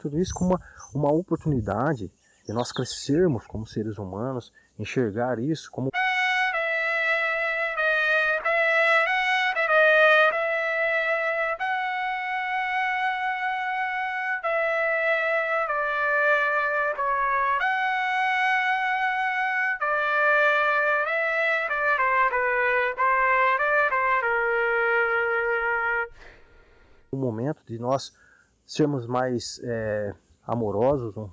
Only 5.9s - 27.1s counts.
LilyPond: \new Staff \with { instrumentName = "trumpet" } { \time 4/4 \tempo 4 = 95 fis''4 e''2 dis''4 | e''4 fis''8. e''16 dis''4 e''4~ | e''4 fis''2.~ | fis''4. e''2 d''8~ |
d''4. cis''4 fis''4.~ | fis''2 d''2 | e''4 d''8 c''8 b'4 c''4 | d''8 c''8 ais'2. | }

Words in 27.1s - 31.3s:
um momento de nós sermos mais é, amorosos